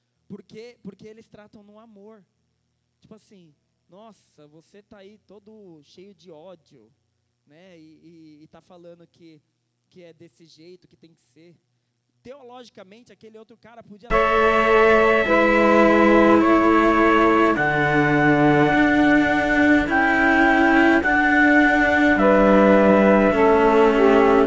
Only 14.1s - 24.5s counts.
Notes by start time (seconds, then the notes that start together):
14.10 A3 A4 C#5 E5
15.26 G#3 E4 B4
16.40 A3 A4 C#5
17.54 D3 D4 F#5
18.73 D4
19.86 C#4 E4 G5
21.02 D4 F#5
22.16 G3 B4 E5
23.32 A3 C#4 A4
23.93 G4